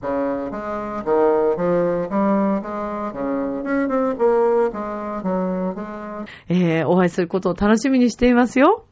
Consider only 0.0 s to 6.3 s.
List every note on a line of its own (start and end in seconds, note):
0.02 0.51 C#3
0.51 1.03 G#3
1.04 1.56 D#3
1.56 2.08 F3
2.09 2.61 G3
2.62 3.12 G#3
3.12 3.63 C#3
3.63 3.88 C#4
3.88 4.14 C4
4.18 4.70 A#3
4.72 5.22 G#3
5.22 5.74 F#3
5.75 6.26 G#3